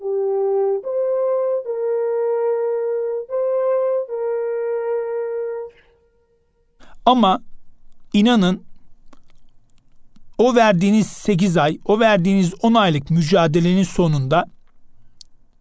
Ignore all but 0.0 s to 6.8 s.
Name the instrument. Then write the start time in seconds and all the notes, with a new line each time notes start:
horn
0.00 G4
0.83 C5
1.65 A#4
3.28 C5
4.08 A#4